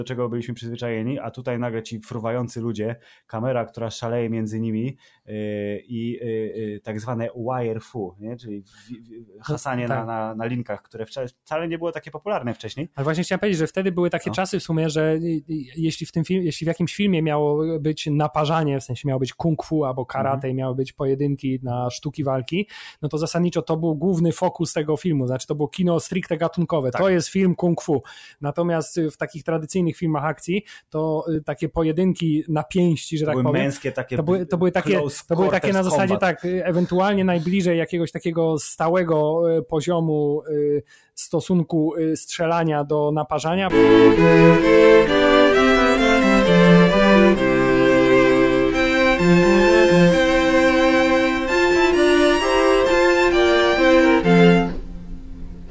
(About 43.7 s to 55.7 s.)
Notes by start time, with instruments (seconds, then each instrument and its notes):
43.70 cello A2, viola C#4, violin E4 A4
44.13 cello E3, viola E4, violin G#4 B4
44.61 cello A3, violin A4 C5
45.06 cello B3, viola D4, violin G4 D5
45.53 viola C4, cello C4, violin E5
45.75 cello B3
45.98 cello A3, violin C5 F5
46.21 cello G3, violin E5
46.44 cello F3, viola A4, violin D5
46.89 cello G3, viola G4, violin B4
47.14 viola F4
47.35 cello C3, viola E4, violin G4 C5
48.72 cello C4, violin C5 G5
49.17 cello F3, viola F4, violin A5
49.43 cello G3
49.66 cello A3
49.90 cello F3
50.09 cello C4, viola E4, violin G5
51.47 cello F4, viola F4, violin A5
51.74 cello E4
51.92 cello D4, violin D5 A#5
52.40 cello E4, viola G4, violin C5
52.85 viola F4, cello F4, violin A5
53.30 cello A#3, violin D5 G5
53.76 cello C4, viola E4, violin C5
54.02 violin A#4
54.22 cello F3, viola C4, violin A4 F5